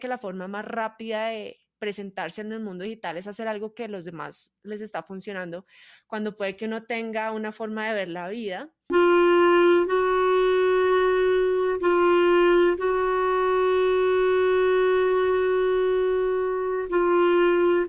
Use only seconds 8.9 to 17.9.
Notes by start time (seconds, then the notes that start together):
8.90 F4
9.86 F#4
11.80 F4
12.77 F#4
16.89 F4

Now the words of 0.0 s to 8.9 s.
que la forma más rápida de presentarse en el mundo digital es hacer algo que los demás les está funcionando, cuando puede que uno tenga una forma de ver la vida